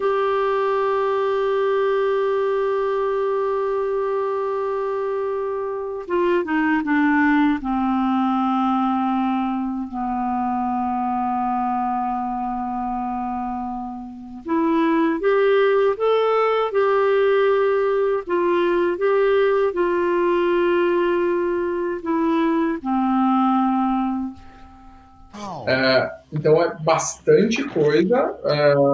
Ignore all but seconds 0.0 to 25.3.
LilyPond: \new Staff \with { instrumentName = "clarinet" } { \time 4/4 \tempo 4 = 79 g'1~ | g'1 | f'8 dis'8 d'4 c'2~ | c'4 b2.~ |
b2. e'4 | g'4 a'4 g'2 | f'4 g'4 f'2~ | f'4 e'4 c'2 | }